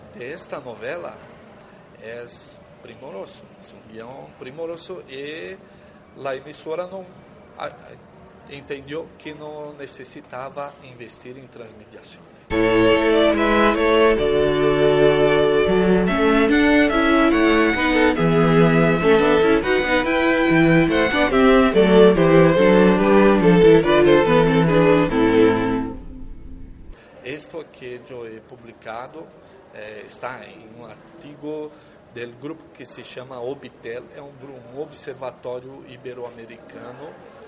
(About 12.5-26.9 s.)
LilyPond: <<
  \new Staff \with { instrumentName = "violin" } { \time 4/4 \tempo 4 = 143 cis''4. d''8 e''4 cis''4 | d''1~ | d''8 e''4 fis''4 e''4 fis''8~ | fis''4. e''2~ e''8~ |
e''4 fis''4 g''2 | fis''4 e''4 d''4 c''4~ | c''4 b'4 a'4 d''8 c''8 | b'8 a'8 b'4 a'2 | }
  \new Staff \with { instrumentName = "violin" } { \time 4/4 a'2 b'4 a'4~ | a'1~ | a'2.~ a'8 cis''8~ | cis''8 b'8 a'8 gis'2 a'8~ |
a'4 b'2. | c''8 d''8 g'4 a'4 g'4 | a'4 g'4 a'4 b'8 a'8~ | a'4 gis'4 e'2 | }
  \new Staff \with { instrumentName = "viola" } { \time 4/4 e'1 | fis'1~ | fis'8 cis'4 d'4 e'4.~ | e'8 dis'4 b2 cis'8 |
d'8 e'8 fis'8 dis'8 e'2~ | e'8 d'8 c'4 a4 e'4 | d'2~ d'8 e'8 f'4 | b8 c'8 d'4 c'2 | }
  \new Staff \with { instrumentName = "cello" } { \time 4/4 a,4 a4 gis4 a4 | d2.~ d8 fis8~ | fis8 a4 d'4 cis'4 a8~ | a8 b4 e2 a8 |
b8 cis'8 dis'8 b8 e'4 e4 | a8 b8 c'4 fis4 e4 | fis4 g4 f8 e8 d4 | e2 a,2 | }
>>